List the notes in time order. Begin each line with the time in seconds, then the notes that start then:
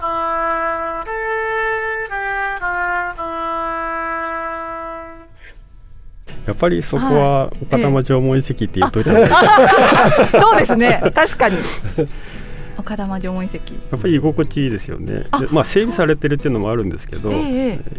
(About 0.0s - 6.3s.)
0.00 E4
1.05 A4
2.09 G4
2.60 F4
3.17 E4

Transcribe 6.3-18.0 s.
やっぱりそこは岡玉縄文遺跡って言っといた方がいい、え そうですね。確かに。岡玉縄文遺跡やっぱり居心地いいですよね。まあ整備されてるっていうのもあるんですけど、え